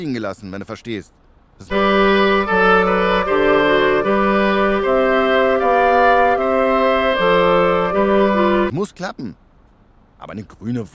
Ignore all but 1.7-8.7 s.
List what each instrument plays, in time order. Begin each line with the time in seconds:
1.70 bassoon G3, clarinet G4, oboe B4, flute D5
2.46 bassoon F#3, oboe A4, clarinet A4
2.86 oboe B4
3.25 bassoon D3, clarinet G4, oboe C5
3.65 clarinet F#4
4.02 bassoon G3, clarinet G4, oboe B4
4.82 bassoon C4, oboe C5, flute E5
5.59 bassoon B3, oboe D5, flute F5
6.36 bassoon C4, oboe C5, flute E5
7.14 bassoon F3, clarinet A4, flute D5
7.91 bassoon G3, clarinet G4, oboe B4
8.33 clarinet F4